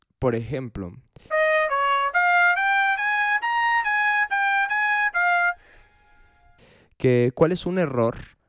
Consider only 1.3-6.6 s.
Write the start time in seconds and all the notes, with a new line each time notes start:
1.30 D#5
1.69 C#5
2.13 F5
2.56 G5
2.97 G#5
3.42 A#5
3.83 G#5
4.29 G5
4.68 G#5
5.13 F5